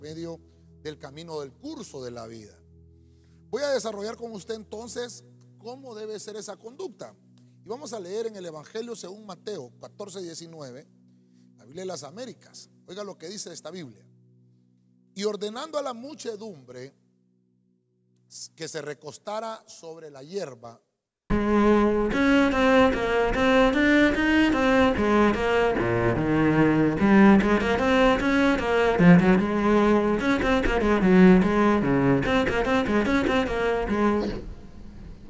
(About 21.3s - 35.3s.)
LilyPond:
\new Staff \with { instrumentName = "cello" } { \time 4/4 \tempo 4 = 148 gis2 cis'4 c'4 | ais4 c'4 d'4 dis'4 | c'4 gis4 ais4 ais,4 | dis2 g4 gis8 ais8 |
c'4 cis'4 ais4 f8 fis8 | gis2 cis'8 c'8 ais8 gis8 | fis4 gis4 cis4 c'8 ais8 | c'8 gis8 cis'8 c'8 ais4 gis4 | }